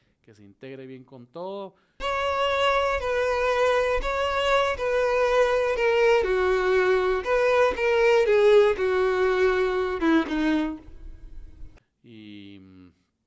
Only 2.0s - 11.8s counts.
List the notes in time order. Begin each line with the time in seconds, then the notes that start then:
2.00 C#5
3.00 B4
4.02 C#5
4.77 B4
5.76 A#4
6.23 F#4
7.24 B4
7.76 A#4
8.26 G#4
8.77 F#4
10.00 E4
10.28 D#4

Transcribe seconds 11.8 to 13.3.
y